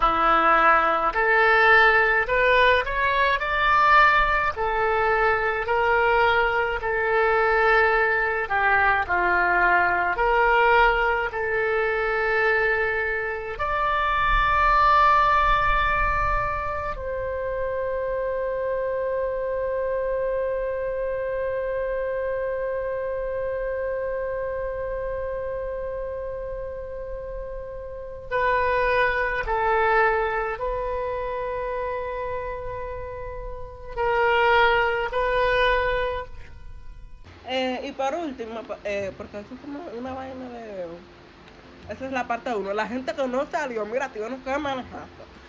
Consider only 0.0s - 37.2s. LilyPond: \new Staff \with { instrumentName = "oboe" } { \time 4/4 \tempo 4 = 53 e'4 a'4 b'8 cis''8 d''4 | a'4 ais'4 a'4. g'8 | f'4 ais'4 a'2 | d''2. c''4~ |
c''1~ | c''1~ | c''4 b'4 a'4 b'4~ | b'2 ais'4 b'4 | }